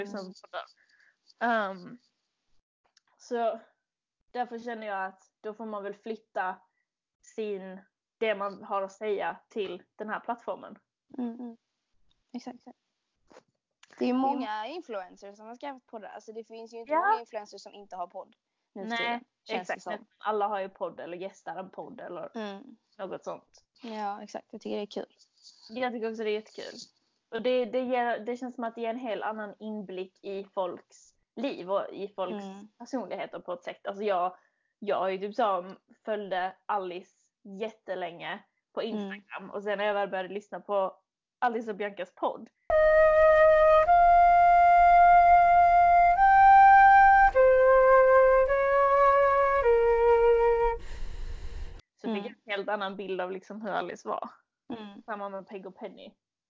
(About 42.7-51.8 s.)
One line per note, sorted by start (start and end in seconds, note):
42.70 43.85 D#5
43.85 46.15 F5
46.15 47.30 G5
47.34 48.47 C5
48.47 49.62 C#5
49.62 50.78 A#4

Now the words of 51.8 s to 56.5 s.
så fick Mm. jag en helt annan bild av liksom hur Alice var. Mm. Samma med Peg och Penny.